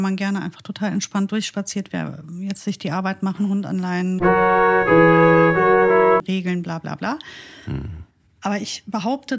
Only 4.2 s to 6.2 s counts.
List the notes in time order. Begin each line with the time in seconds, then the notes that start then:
4.20 F#3 F#4 A#4 C#5
4.86 E3 G#4 B4
5.54 F#3 F#4 A#4
5.88 E4